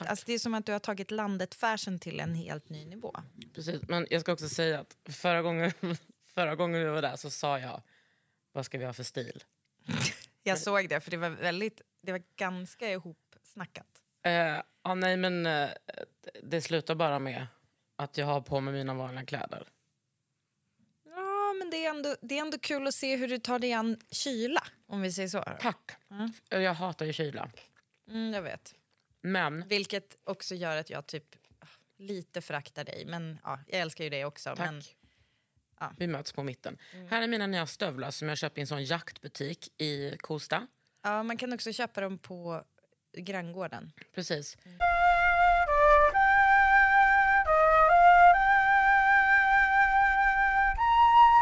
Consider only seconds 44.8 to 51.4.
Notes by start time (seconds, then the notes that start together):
44.80 F5
45.66 D5
46.13 G5
47.45 D#5
47.89 F5
48.33 G5
50.77 A#5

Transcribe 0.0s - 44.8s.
Alltså, det är som att du har tagit landet fashion till en helt ny nivå. Precis, men jag ska också säga att förra gången, förra gången vi var där så sa jag, vad ska vi ha för stil? Jag såg det, för det var, väldigt, det var ganska ihopsnackat. Eh, ja, nej, men eh, det slutar bara med att jag har på mig mina vanliga kläder. Ja, men det är, ändå, det är ändå kul att se hur du tar dig an kyla, om vi säger så. Tack. Jag hatar ju kyla. Mm, jag vet. Men Vilket också gör att jag typ ah, lite föraktar dig. Men ja, jag älskar ju dig också. Tack. Men, vi möts på mitten. Här är mina nya stövlar som jag köpte i en sån jaktbutik i Kosta. ja, man kan också köpa dem på granngården. Precis.